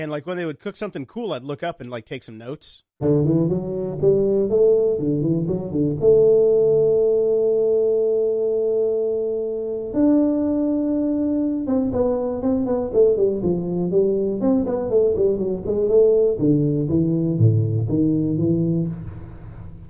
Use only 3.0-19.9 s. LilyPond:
\new Staff \with { instrumentName = "tuba" } { \time 4/4 \tempo 4 = 121 d8 e8 fis4 g4 a4 | d8 e8 fis8 d8 a2~ | a1~ | a2 d'2~ |
d'4. c'8 b4 c'8 b8 | a8 g8 f4 g4 c'8 b8 | a8 g8 fis8 gis8 a4 d4 | e4 a,4 dis4 e4 | }